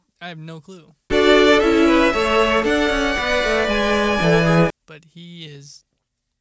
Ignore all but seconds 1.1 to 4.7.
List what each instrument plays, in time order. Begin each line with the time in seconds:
1.10 cello D4, viola F#4, violin A4 D5
1.59 cello C#4, viola E4, violin E5
1.87 violin B4
2.13 cello A3, viola A4, violin C#5
2.64 cello D4, violin D5 F#5
2.89 cello C#4
3.16 cello B3, viola B4
3.43 cello A3
3.67 cello G#3, violin G#5
4.20 cello E3, viola A4
4.44 viola G#4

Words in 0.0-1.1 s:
I have no clue,